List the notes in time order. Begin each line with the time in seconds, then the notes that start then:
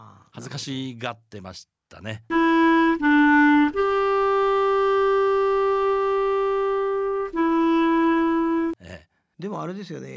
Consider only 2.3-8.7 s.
2.30 E4
2.99 D4
3.73 G4
7.33 E4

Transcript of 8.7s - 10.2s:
えでもあれですよね。